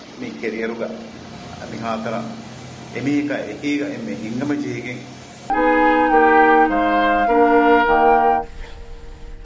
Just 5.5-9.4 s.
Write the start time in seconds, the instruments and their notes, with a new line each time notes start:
5.50 bassoon B3, clarinet D#4, oboe G#4, flute G#5
6.09 bassoon A#3, oboe G4, flute G5
6.69 bassoon G#3, oboe C5, flute F5
7.27 bassoon A#3, clarinet D4, oboe A#4
7.85 bassoon D#3, clarinet A#3, flute G5